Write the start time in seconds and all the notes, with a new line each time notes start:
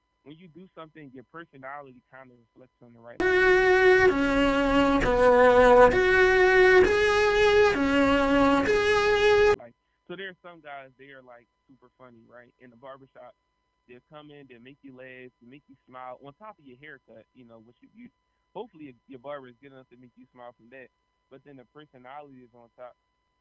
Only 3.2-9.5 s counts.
3.20 F#4
4.09 C#4
5.03 B3
5.91 F#4
6.84 G#4
7.74 C#4
8.66 G#4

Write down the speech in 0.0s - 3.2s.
when you do something, your personality kind of reflects on the right.